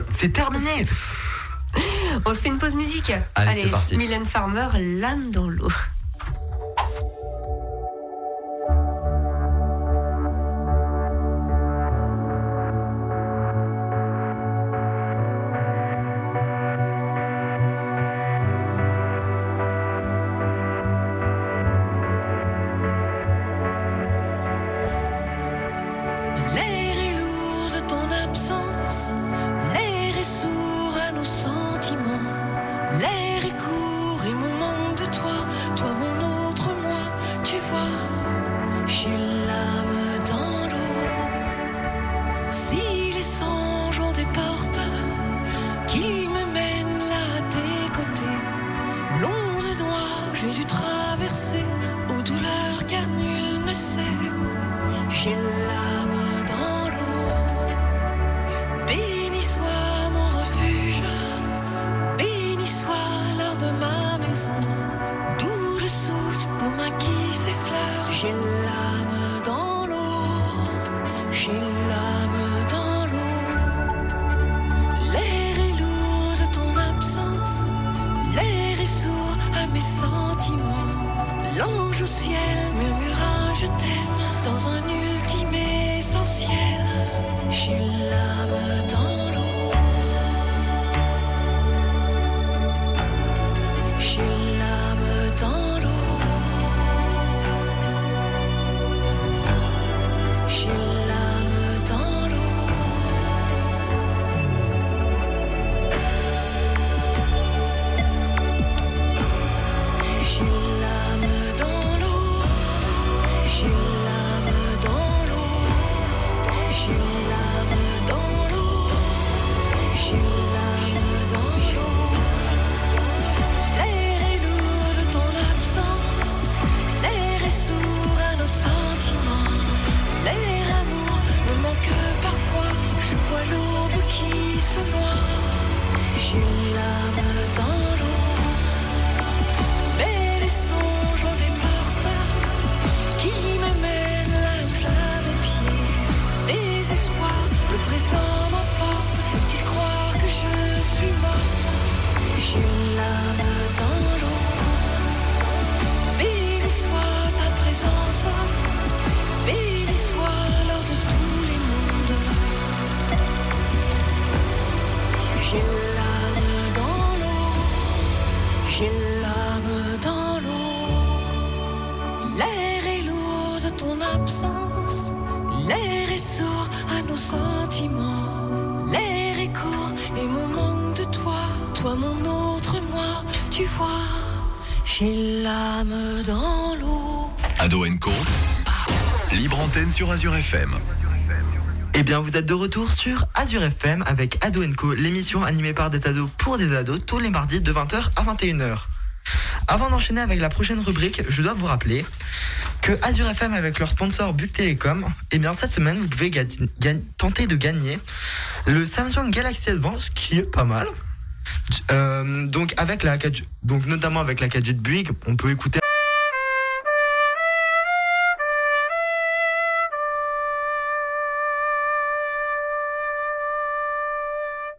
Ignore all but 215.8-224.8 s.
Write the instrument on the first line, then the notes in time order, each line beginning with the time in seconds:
trumpet
215.81 D5
216.32 C5
216.84 D5
217.35 E5
217.85 F5
218.38 D5
218.89 E5
219.90 D5